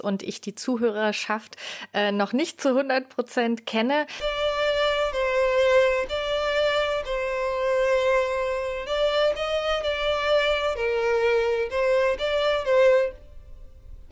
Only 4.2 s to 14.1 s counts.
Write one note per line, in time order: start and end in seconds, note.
4.20 5.12 D5
5.12 6.06 C5
6.09 7.03 D5
7.05 8.86 C5
8.86 9.33 D5
9.36 9.83 D#5
9.83 10.75 D5
10.75 11.69 A#4
11.70 12.17 C5
12.18 12.64 D5
12.64 13.11 C5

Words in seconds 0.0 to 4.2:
und ich die Zuhörerschaft äh, noch nicht zu 100 Prozent kenne.